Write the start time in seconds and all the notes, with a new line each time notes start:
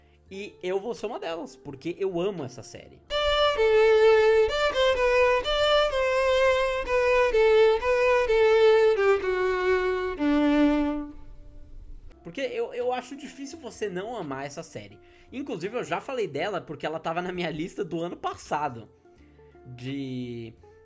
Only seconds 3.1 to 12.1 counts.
3.10 D5
3.56 A4
4.48 D5
4.73 C5
4.95 B4
5.44 D5
5.90 C5
6.85 B4
7.31 A4
7.80 B4
8.27 A4
8.96 G4
9.22 F#4
10.17 D4